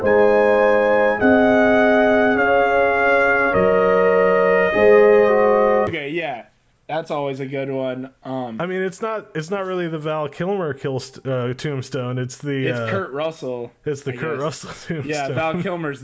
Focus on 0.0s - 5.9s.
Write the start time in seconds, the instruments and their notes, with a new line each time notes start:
0.00 tuba G#3, trombone D#4, horn C5, trumpet G#5
1.18 tuba C4, trombone G#4, horn D#5, trumpet F#5
2.36 tuba C#4, horn C#5, trumpet F5
3.52 tuba F#3, trombone A#4, trumpet D#5
4.72 tuba G#3, trombone G#4, horn C5
5.29 trombone F#4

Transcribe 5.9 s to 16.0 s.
okay, yeah, that's always a good one. Um, I mean, it's not it's not really the Val Kilmer kill uh, tombstone. It's the it's uh, Kurt Russell. It's the I Kurt guess. Russell tombstone. Yeah, Val Kilmer's